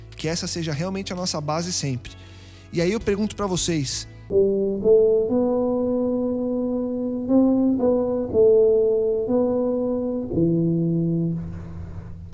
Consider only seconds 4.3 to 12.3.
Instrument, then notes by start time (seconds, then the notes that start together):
tuba
4.30 G3
4.82 A3
5.29 B3
7.28 C4
7.79 B3
8.32 A3
9.27 B3
10.33 E3